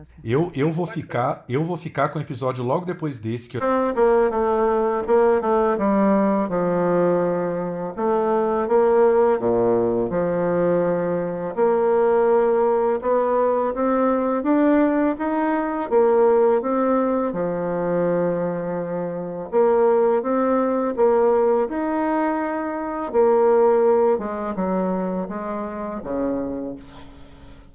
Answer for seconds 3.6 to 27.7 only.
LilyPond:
\new Staff \with { instrumentName = "bassoon" } { \time 4/4 \tempo 4 = 83 c'8 ais8 a4 ais8 a8 g4 | f2 a4 ais4 | ais,4 f2 ais4~ | ais4 b4 c'4 d'4 |
dis'4 ais4 c'4 f4~ | f2 ais4 c'4 | ais4 dis'2 ais4~ | ais8 gis8 fis4 gis4 cis4 | }